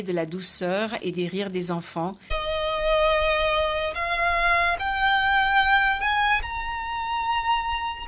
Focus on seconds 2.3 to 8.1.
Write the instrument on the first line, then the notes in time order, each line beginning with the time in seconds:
violin
2.30 D#5
3.94 F5
4.79 G5
6.00 G#5
6.42 A#5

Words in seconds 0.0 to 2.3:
de la douceur et des rires des enfants,